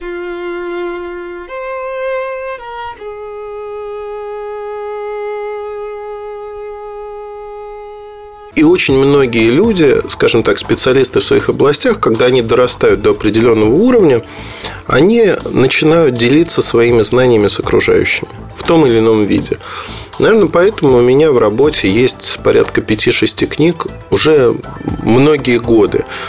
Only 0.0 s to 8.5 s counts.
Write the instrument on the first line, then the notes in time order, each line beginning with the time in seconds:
violin
0.00 F4
1.48 C5
2.58 A#4
2.98 G#4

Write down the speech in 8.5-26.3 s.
И очень многие люди, скажем так, специалисты в своих областях, когда они дорастают до определенного уровня, они начинают делиться своими знаниями с окружающими в том или ином виде. Наверное, поэтому у меня в работе есть порядка 5-6 книг уже многие годы.